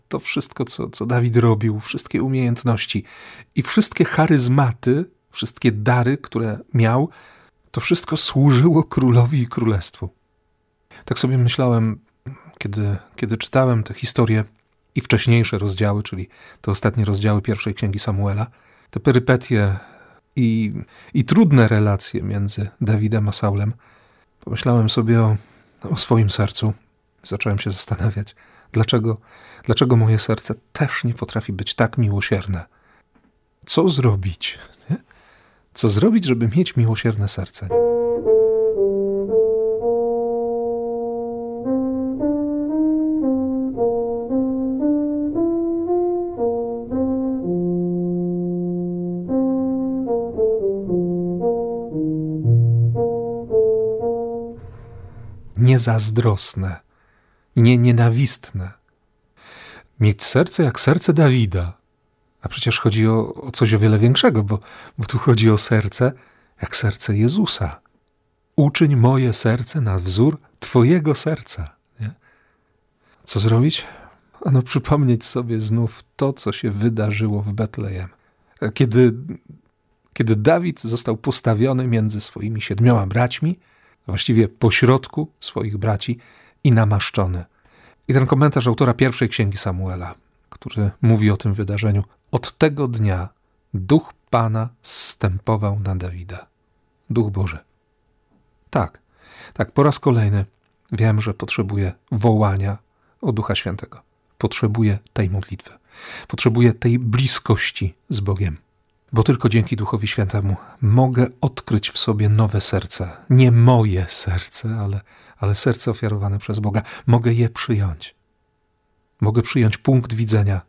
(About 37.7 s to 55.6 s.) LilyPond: \new Staff \with { instrumentName = "tuba" } { \time 4/4 \tempo 4 = 114 ais4 a4 g4 a4 | ais2.~ ais8 c'8~ | c'8 d'4 dis'4 c'4 ais8~ | ais8 c'4 d'4 e'4 f'8~ |
f'8 ais4 c'4 f4.~ | f2 c'4. ais8 | a8 g8 f4 ais4 dis4 | ais,4 ais4 a4 ais4 | }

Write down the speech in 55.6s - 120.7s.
Niezazdrosne, nie nienawistne. Mieć serce jak serce Dawida. A przecież chodzi o, o coś o wiele większego, bo, bo tu chodzi o serce jak serce Jezusa uczyń moje serce na wzór Twojego serca. Nie? Co zrobić? Ano przypomnieć sobie znów to, co się wydarzyło w Betlejem. Kiedy, kiedy Dawid został postawiony między swoimi siedmioma braćmi, właściwie pośrodku swoich braci i namaszczony. I ten komentarz autora pierwszej księgi Samuela, który mówi o tym wydarzeniu, od tego dnia duch Pana zstępował na Dawida. Duch Boży. Tak, tak, po raz kolejny wiem, że potrzebuję wołania o Ducha Świętego. Potrzebuję tej modlitwy. Potrzebuję tej bliskości z Bogiem. Bo tylko dzięki Duchowi Świętemu mogę odkryć w sobie nowe serce. Nie moje serce, ale, ale serce ofiarowane przez Boga. Mogę je przyjąć. Mogę przyjąć punkt widzenia